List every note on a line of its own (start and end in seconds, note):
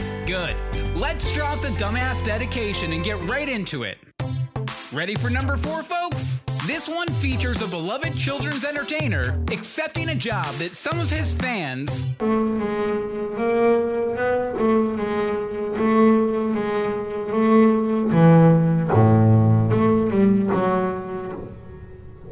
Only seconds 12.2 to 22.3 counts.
12.20 12.59 A3
12.59 13.37 G#3
13.37 14.15 A#3
14.15 14.55 B3
14.58 14.97 A3
14.97 15.76 G#3
15.78 16.54 A3
16.54 17.32 G#3
17.32 18.11 A3
18.11 18.90 E3
18.92 19.71 A2
19.71 20.10 A3
20.10 20.50 G3
20.53 21.32 F#3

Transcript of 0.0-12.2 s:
Good. Let's drop the dumbass dedication and get right into it. Ready for number four, folks? This one features a beloved children's entertainer accepting a job that some of his fans